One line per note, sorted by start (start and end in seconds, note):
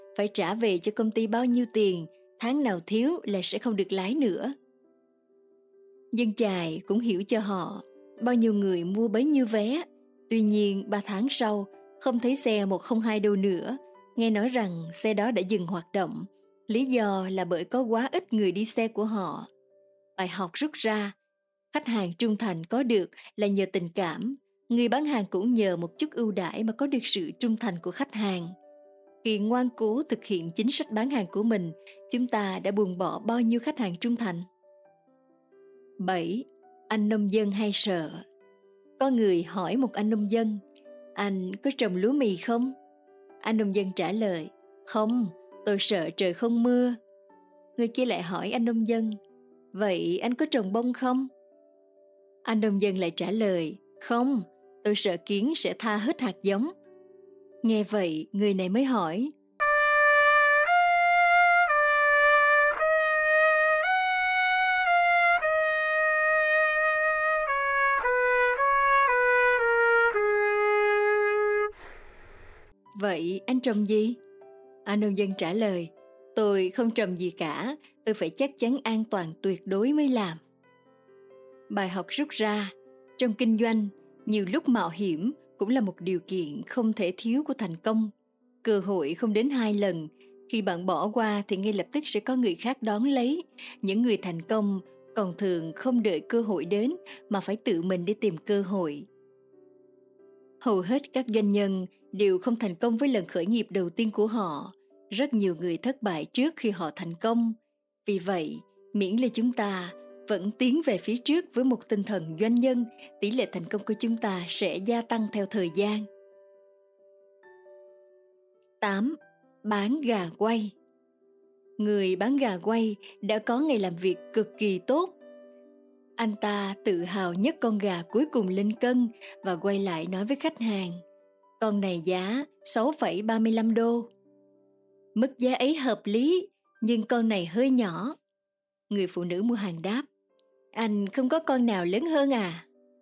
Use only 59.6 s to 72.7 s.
59.60 60.65 D5
60.66 61.68 F5
61.68 62.73 D5
62.79 63.82 D#5
63.82 64.86 F#5
64.86 65.38 F5
65.41 67.47 D#5
67.47 67.99 C#5
68.03 68.55 B4
68.57 69.07 C#5
69.07 69.59 B4
69.59 70.11 A#4
70.14 71.72 G#4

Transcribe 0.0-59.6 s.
phải trả về cho công ty bao nhiêu tiền, tháng nào thiếu là sẽ không được lái nữa. Dân chài cũng hiểu cho họ, bao nhiêu người mua bấy nhiêu vé. Tuy nhiên ba tháng sau, không thấy xe 102 đâu nữa, nghe nói rằng xe đó đã dừng hoạt động Lý do là bởi có quá ít người đi xe của họ. Bài học rút ra, khách hàng trung thành có được là nhờ tình cảm, người bán hàng cũng nhờ một chút ưu đãi mà có được sự trung thành của khách hàng. Khi ngoan cố thực hiện chính sách bán hàng của mình, chúng ta đã buông bỏ bao nhiêu khách hàng trung thành? 7. Anh nông dân hay sợ Có người hỏi một anh nông dân Anh có trồng lúa mì không? Anh nông dân trả lời Không, Tôi sợ trời không mưa. Người kia lại hỏi anh nông dân, vậy anh có trồng bông không? Anh nông dân lại trả lời, không, tôi sợ kiến sẽ tha hết hạt giống. Nghe vậy, người này mới hỏi,